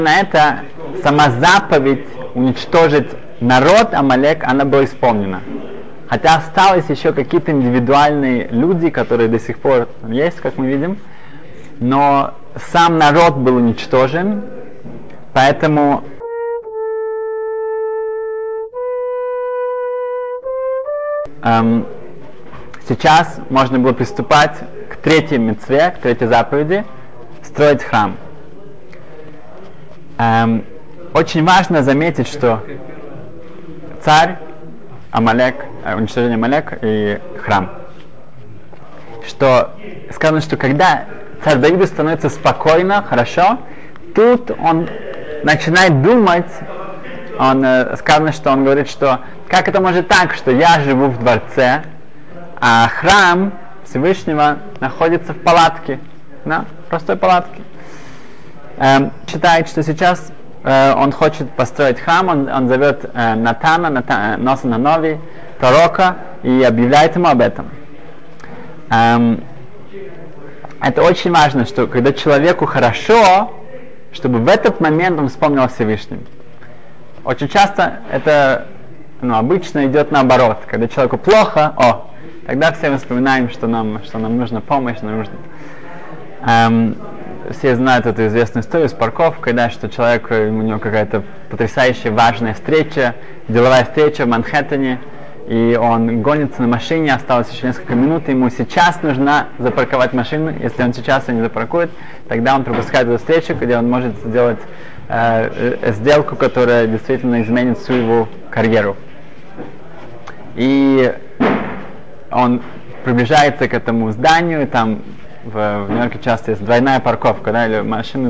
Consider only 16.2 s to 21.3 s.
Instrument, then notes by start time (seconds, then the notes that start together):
horn
16.20 A#4
16.63 A4
18.72 B4
20.43 C5
20.85 D5